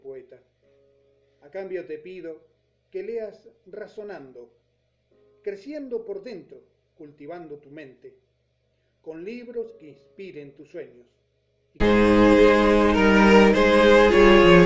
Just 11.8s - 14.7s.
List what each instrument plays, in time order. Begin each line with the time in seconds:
11.80 cello G#2, viola D#4, violin G#4 C5
12.39 cello G#3
12.93 cello G3, violin A#4
13.53 cello G#3, violin G#4 C5
14.09 cello G3, viola F4, violin C#5
14.43 cello F3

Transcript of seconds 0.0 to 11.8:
poeta. A cambio te pido que leas razonando, creciendo por dentro, cultivando tu mente, con libros que inspiren tus sueños y